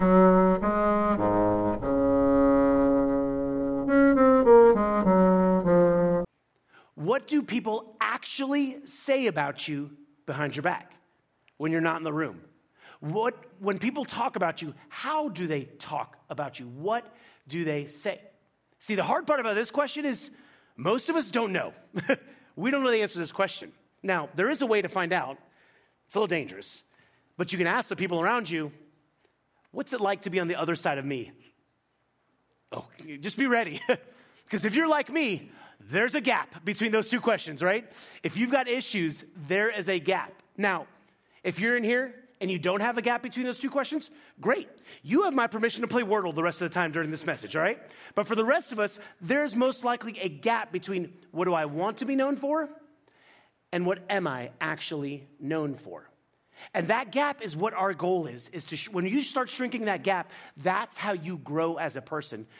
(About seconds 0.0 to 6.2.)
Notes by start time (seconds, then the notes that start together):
0.00 F#3
0.61 G#3
1.17 G#2
1.81 C#3
3.86 C#4
4.15 C4
4.44 A#3
4.74 G#3
5.04 F#3
5.63 F3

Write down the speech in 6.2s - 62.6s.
What do people actually say about you behind your back when you're not in the room? What, when people talk about you, how do they talk about you? What do they say? See, the hard part about this question is most of us don't know. we don't know the answer to this question. Now, there is a way to find out. It's a little dangerous, but you can ask the people around you, what's it like to be on the other side of me? Oh, just be ready. Because if you're like me, there's a gap between those two questions, right? If you've got issues, there is a gap. Now, if you're in here and you don't have a gap between those two questions, great. You have my permission to play Wordle the rest of the time during this message, all right? But for the rest of us, there's most likely a gap between what do I want to be known for and what am I actually known for. And that gap is what our goal is is to sh- when you start shrinking that gap, that's how you grow as a person.